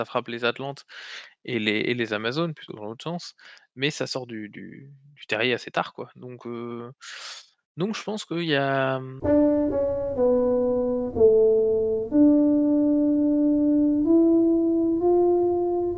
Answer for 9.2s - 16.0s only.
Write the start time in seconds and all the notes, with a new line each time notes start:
9.24 D4
9.70 C#4
10.15 B3
11.15 A3
12.11 D4
14.04 E4
15.00 F4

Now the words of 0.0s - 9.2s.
frappe les Atlantes et les, et les Amazones, plutôt dans l'autre sens, mais ça sort du, du, terrier assez tard, quoi. Donc, donc je pense qu'il y a,